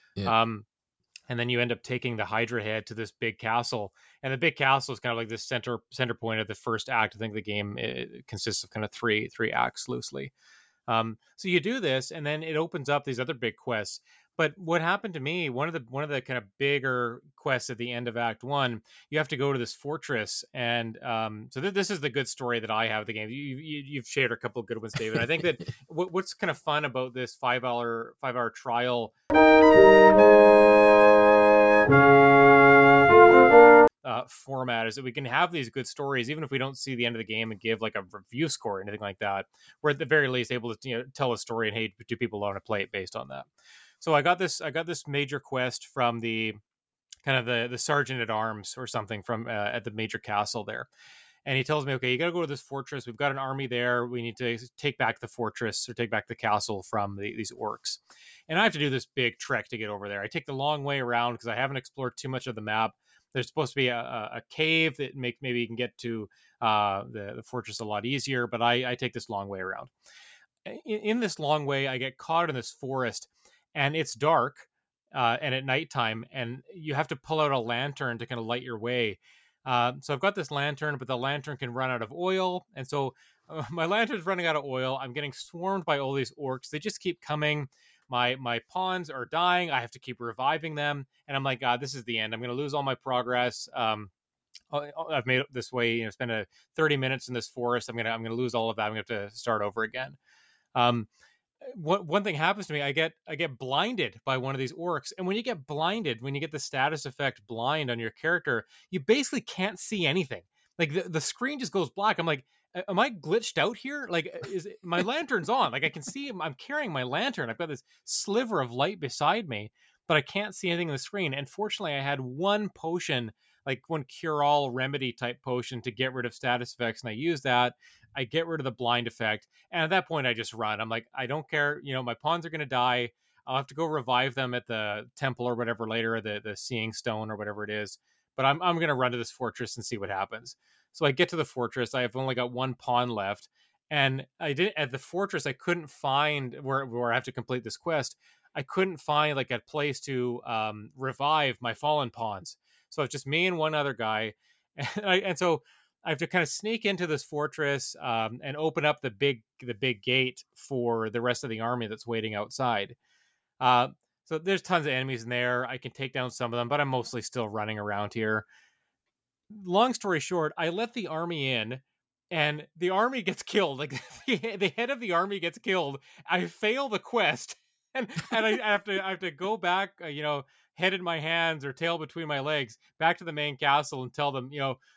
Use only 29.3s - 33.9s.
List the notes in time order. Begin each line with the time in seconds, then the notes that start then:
29.30 D#4 A#4 G5
29.62 B5
29.71 G3 A#5
30.12 G#3 C5 G#5
31.86 C#3 C#4 G#4 F5
33.08 A3 F4
33.31 C4
33.49 A#3 D4 A#4